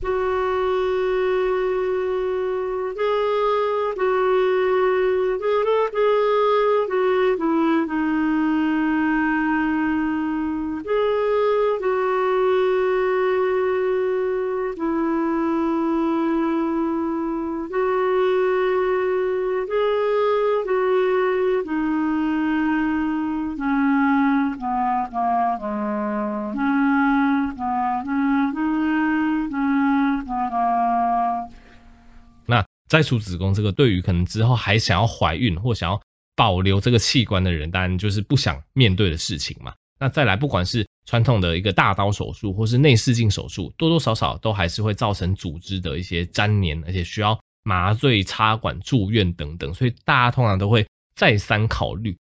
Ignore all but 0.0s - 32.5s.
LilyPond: \new Staff \with { instrumentName = "clarinet" } { \time 4/4 \tempo 4 = 61 fis'2. gis'4 | fis'4. gis'16 a'16 gis'4 fis'8 e'8 | dis'2. gis'4 | fis'2. e'4~ |
e'2 fis'2 | gis'4 fis'4 dis'2 | cis'4 b8 ais8 gis4 cis'4 | b8 cis'8 dis'4 cis'8. b16 ais4 | }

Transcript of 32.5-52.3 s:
那摘除子宫这个，对于可能之后还想要怀孕或想要保留这个器官的人，当然就是不想面对的事情嘛。那再来，不管是传统的一个大刀手术，或是内视镜手术，多多少少都还是会造成组织的一些粘连，而且需要麻醉、插管、住院等等，所以大家通常都会再三考虑。